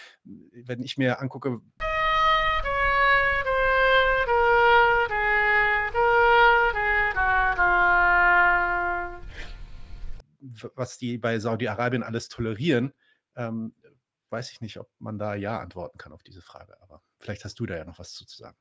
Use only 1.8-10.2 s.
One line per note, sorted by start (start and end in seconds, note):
1.80 2.62 D#5
2.63 3.44 C#5
3.44 4.26 C5
4.26 5.08 A#4
5.09 5.91 G#4
5.94 6.73 A#4
6.73 7.14 G#4
7.14 7.55 F#4
7.56 9.20 F4